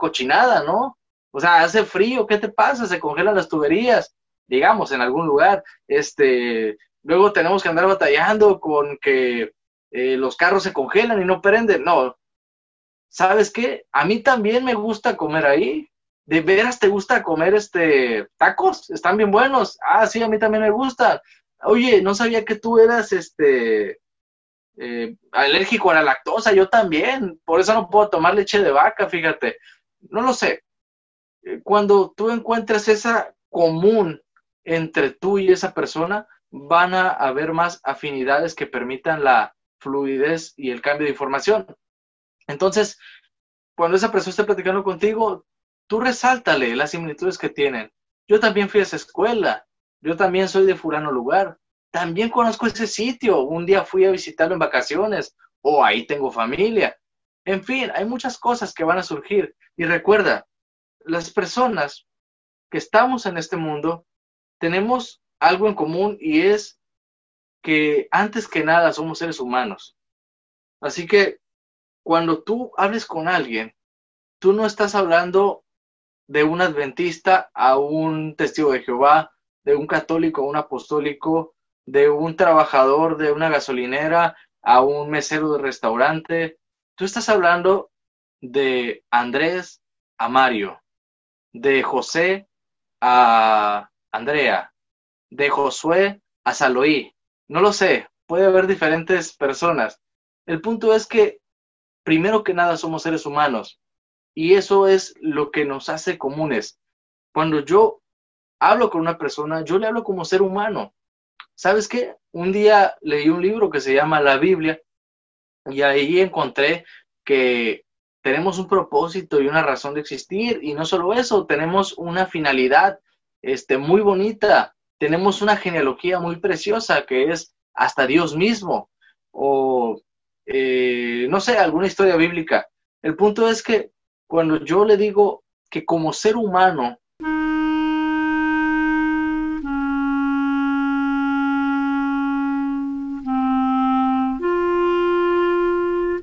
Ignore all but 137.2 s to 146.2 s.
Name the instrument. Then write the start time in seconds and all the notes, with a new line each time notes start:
clarinet
137.20 D#4
139.62 C#4
143.22 C4
144.39 F4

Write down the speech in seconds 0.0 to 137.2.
cochinada, ¿no? O sea, hace frío, ¿qué te pasa? Se congelan las tuberías, digamos, en algún lugar. Este, luego tenemos que andar batallando con que eh, los carros se congelan y no prenden. No, ¿sabes qué? A mí también me gusta comer ahí. ¿De veras te gusta comer este tacos? Están bien buenos. Ah, sí, a mí también me gustan. Oye, no sabía que tú eras este eh, alérgico a la lactosa, yo también, por eso no puedo tomar leche de vaca, fíjate, no lo sé. Eh, cuando tú encuentras esa común entre tú y esa persona, van a haber más afinidades que permitan la fluidez y el cambio de información. Entonces, cuando esa persona esté platicando contigo, tú resáltale las similitudes que tienen. Yo también fui a esa escuela, yo también soy de Furano lugar, también conozco ese sitio, un día fui a visitarlo en vacaciones o ahí tengo familia. En fin, hay muchas cosas que van a surgir. Y recuerda, las personas que estamos en este mundo tenemos algo en común y es que antes que nada somos seres humanos. Así que cuando tú hables con alguien, tú no estás hablando de un adventista a un testigo de Jehová, de un católico a un apostólico, de un trabajador de una gasolinera a un mesero de restaurante. Tú estás hablando de Andrés a Mario, de José a Andrea, de Josué a Saloí. No lo sé, puede haber diferentes personas. El punto es que, primero que nada, somos seres humanos y eso es lo que nos hace comunes. Cuando yo hablo con una persona, yo le hablo como ser humano. ¿Sabes qué? Un día leí un libro que se llama La Biblia y ahí encontré que tenemos un propósito y una razón de existir y no solo eso, tenemos una finalidad este, muy bonita, tenemos una genealogía muy preciosa que es hasta Dios mismo o eh, no sé, alguna historia bíblica. El punto es que cuando yo le digo que como ser humano